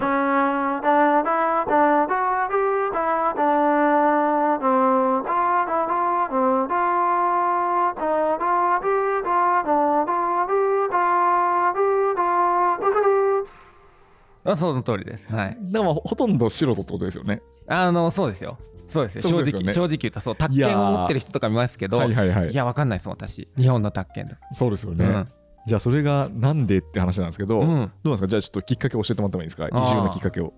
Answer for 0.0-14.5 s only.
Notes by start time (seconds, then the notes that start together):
0.00 C#4
0.82 D4
1.24 E4
1.69 D4
2.08 F#4
2.50 G4
2.93 E4
3.36 D4
4.60 C4
5.27 F4
5.67 E4
5.88 F4
6.30 C4
6.69 F4
7.99 D#4
8.39 F4
8.82 G4
9.24 F4
9.64 D4
10.07 F4
10.48 G4
10.91 F4
11.74 G4
12.16 F4
12.81 G4
12.93 G#4
13.02 G4